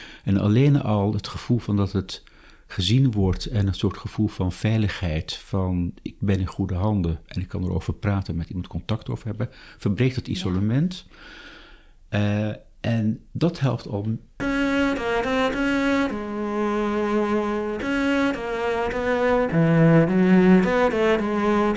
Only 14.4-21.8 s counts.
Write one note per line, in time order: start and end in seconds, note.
14.40 14.96 C#4
14.96 15.24 A#3
15.24 15.52 C4
15.53 16.10 C#4
16.10 17.79 G#3
17.81 18.34 C#4
18.34 18.91 A#3
18.92 19.48 B3
19.51 20.07 E3
20.07 20.63 F#3
20.63 20.91 B3
20.91 21.19 A3
21.19 21.75 G#3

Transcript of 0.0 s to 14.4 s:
En alleen al het gevoel van dat het gezien wordt en een soort gevoel van veiligheid, van ik ben in goede handen en ik kan erover praten, met iemand contact over hebben, verbreekt het isolement. Ja. Uh, en dat helpt al